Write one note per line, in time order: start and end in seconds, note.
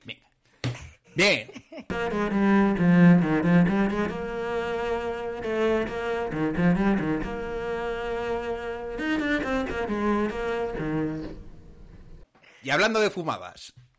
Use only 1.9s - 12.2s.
1.90 2.11 A#3
2.11 2.31 G#3
2.31 2.75 G3
2.78 3.22 F3
3.22 3.43 D#3
3.43 3.66 F3
3.68 3.90 G3
3.90 4.09 G#3
4.09 5.42 A#3
5.42 5.87 A3
5.87 6.32 A#3
6.32 6.54 D#3
6.57 6.76 F3
6.76 6.98 G3
6.99 7.21 D#3
7.23 8.98 A#3
8.98 9.19 D#4
9.19 9.42 D4
9.43 9.65 C4
9.69 9.87 A#3
9.87 10.29 G#3
10.29 10.74 A#3
10.78 11.23 D#3